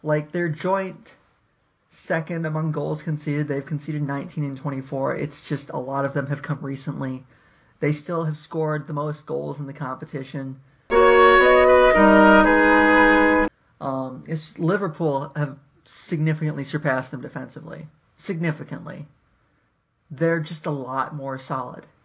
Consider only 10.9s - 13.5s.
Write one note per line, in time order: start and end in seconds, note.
10.90 11.38 A#3
10.90 11.93 F#4
10.90 11.67 C#5
10.90 11.42 C#5
11.38 11.90 B3
11.38 12.44 D#5
11.67 11.93 B4
11.93 12.45 G3
11.93 13.48 D#4
11.93 12.43 A#4
12.43 13.48 G#3
12.43 13.47 G#4
12.43 13.47 B4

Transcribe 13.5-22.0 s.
Um, it's just Liverpool have significantly surpassed them defensively. Significantly. They're just a lot more solid